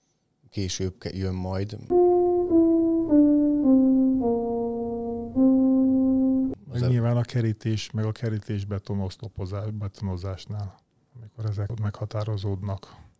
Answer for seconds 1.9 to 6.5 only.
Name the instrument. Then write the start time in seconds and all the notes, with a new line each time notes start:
tuba
1.90 F4
2.49 E4
3.09 D4
3.63 C4
4.20 A#3
5.35 C4